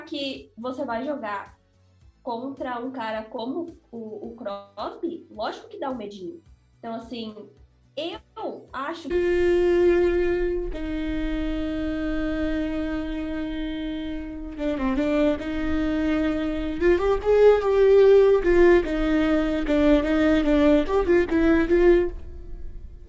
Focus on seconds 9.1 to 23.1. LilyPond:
\new Staff \with { instrumentName = "viola" } { \time 4/4 \tempo 4 = 148 f'1 | dis'1~ | dis'1~ | dis'4. d'8 c'8 d'4 dis'8~ |
dis'2. f'8 g'8 | gis'4 g'2 f'4 | dis'2 d'4 dis'4 | d'4 g'8 f'8 e'4 f'4 | }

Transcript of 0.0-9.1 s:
que você vai jogar contra um cara como o, o Crosby, lógico que dá um medinho. Então, assim, eu acho